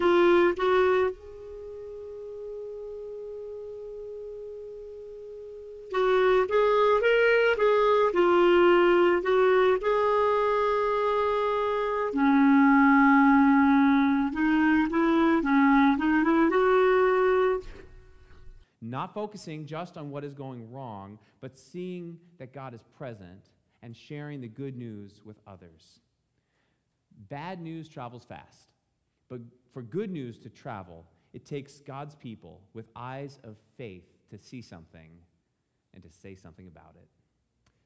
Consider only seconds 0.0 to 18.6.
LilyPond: \new Staff \with { instrumentName = "clarinet" } { \time 4/4 \tempo 4 = 109 f'4 fis'4 gis'2~ | gis'1~ | gis'2~ gis'8. fis'4 gis'16~ | gis'8. ais'4 gis'4 f'4~ f'16~ |
f'8. fis'4 gis'2~ gis'16~ | gis'2 cis'2~ | cis'2 dis'4 e'4 | cis'4 dis'8 e'8 fis'2 | }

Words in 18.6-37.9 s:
not focusing just on what is going wrong, but seeing that God is present and sharing the good news with others. Bad news travels fast, but for good news to travel, it takes God's people with eyes of faith to see something and to say something about it.